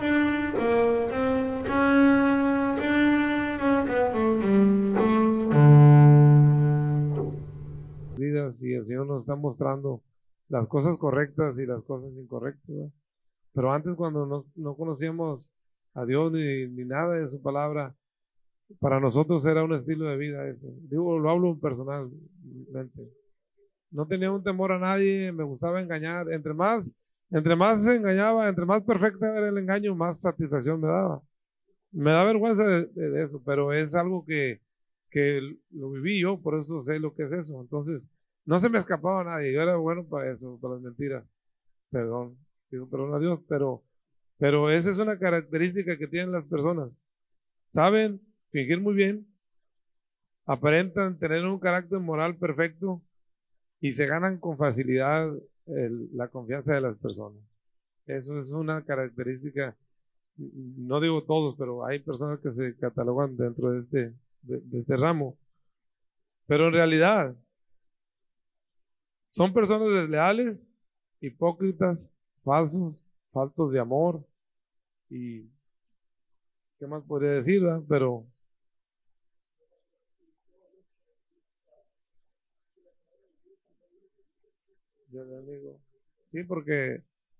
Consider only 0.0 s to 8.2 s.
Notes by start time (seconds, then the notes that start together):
0.00 D4
0.58 A#3
1.10 C4
1.68 C#4
2.79 D4
3.59 C#4
3.87 B3
4.14 A3
4.41 G3
4.99 A3
5.52 D3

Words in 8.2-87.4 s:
vidas y el Señor nos está mostrando las cosas correctas y las cosas incorrectas. Pero antes cuando no conocíamos a Dios ni, ni, nada de su palabra, para nosotros era un estilo de vida ese. Digo, lo hablo personalmente. No tenía un temor a nadie, me gustaba engañar. Entre más, entre más se engañaba, entre más perfecta era el engaño, más satisfacción me daba me da vergüenza de, eso, pero es algo que, que lo viví yo, por eso sé lo que es eso. Entonces, no se me escapaba a nadie, yo era bueno para eso, para las mentiras. Perdón, pido perdón a Dios, pero, pero esa es una característica que tienen las personas. Saben fingir muy bien, aparentan tener un carácter moral perfecto y se ganan con facilidad la confianza de las personas. Eso es una característica no digo todos, pero hay personas que se catalogan dentro de este, de, este ramo. Pero en realidad, son personas desleales, hipócritas, falsos, faltos de amor y qué más podría decir, pero yo le digo, sí, porque